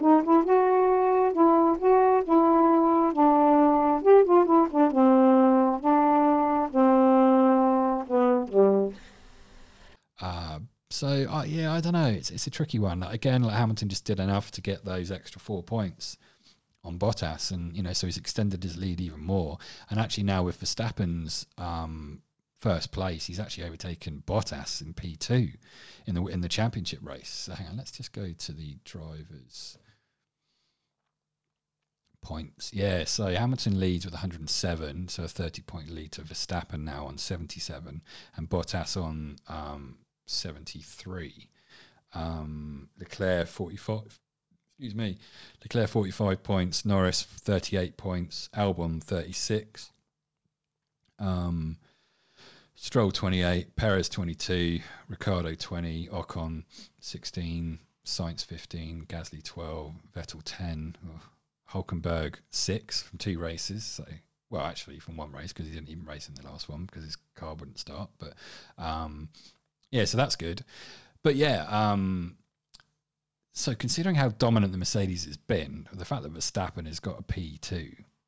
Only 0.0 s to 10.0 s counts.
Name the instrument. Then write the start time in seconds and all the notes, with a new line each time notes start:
saxophone
0.00 D#4
0.23 E4
0.44 F#4
1.32 E4
1.78 F#4
2.24 E4
3.13 D4
4.02 G4
4.24 F4
4.45 E4
4.70 D4
4.91 C4
5.79 D4
6.70 C4
8.07 B3
8.48 G3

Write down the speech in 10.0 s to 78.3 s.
Uh, so uh, yeah, I don't know. It's it's a tricky one. Again, like Hamilton just did enough to get those extra four points on Bottas, and you know, so he's extended his lead even more. And actually, now with Verstappen's um, first place, he's actually overtaken Bottas in P two in the in the championship race. So hang on, let's just go to the drivers. Points, yeah. So Hamilton leads with 107, so a 30 point lead to Verstappen now on 77, and Bottas on um, 73. Um, Leclerc 45, excuse me, Leclerc 45 points, Norris 38 points, Albon 36, um, Stroll 28, Perez 22, Ricciardo 20, Ocon 16, Sainz 15, Gasly 12, Vettel 10, oh, Hulkenberg 6 from two races. So, well, actually from one race because he didn't even race in the last one because his car wouldn't start. But um, yeah, so that's good. But yeah, um, so considering how dominant the Mercedes has been, the fact that Verstappen has got a P2